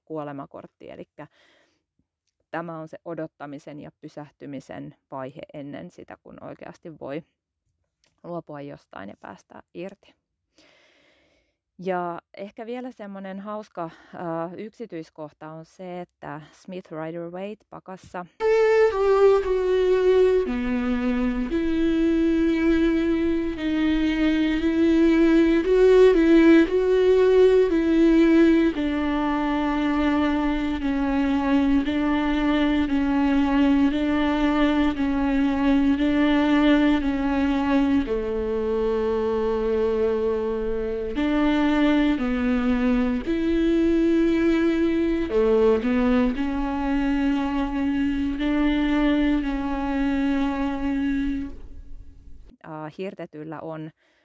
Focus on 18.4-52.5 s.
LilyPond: \new Staff \with { instrumentName = "viola" } { \time 4/4 \tempo 4 = 58 a'8 g'8 fis'4 b4 e'4~ | e'4 dis'4 e'4 fis'8 e'8 | fis'4 e'4 d'2 | cis'4 d'4 cis'4 d'4 |
cis'4 d'4 cis'4 a4~ | a2 d'4 b4 | e'2 a8 b8 cis'4~ | cis'4 d'4 cis'2 | }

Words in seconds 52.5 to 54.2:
äh, hirtetyllä on,